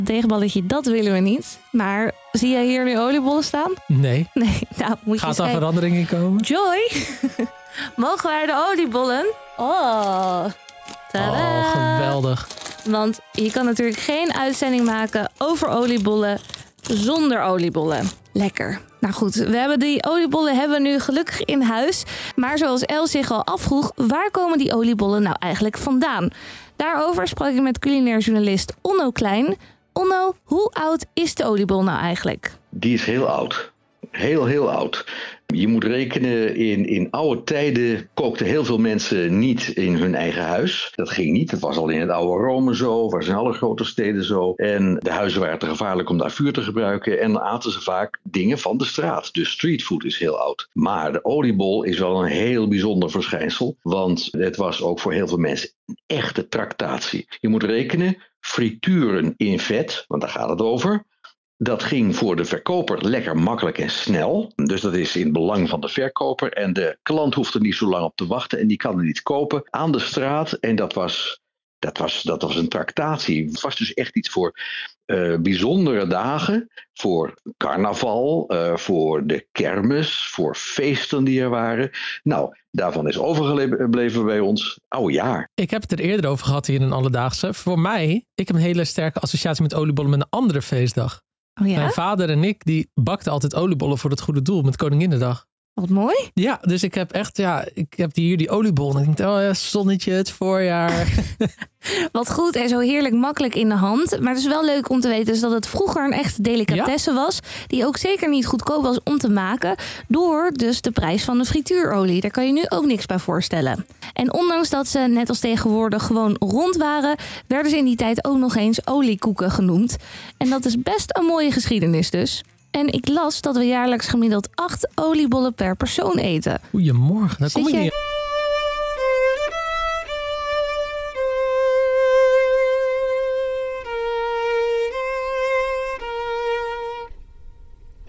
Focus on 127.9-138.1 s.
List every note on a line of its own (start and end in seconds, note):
127.90 128.97 D5
128.97 129.36 C5
129.36 129.50 D5
129.50 130.04 E5
130.07 131.14 D5
131.14 133.84 C5
133.84 134.90 A#4
134.90 135.99 C5
135.99 137.07 A#4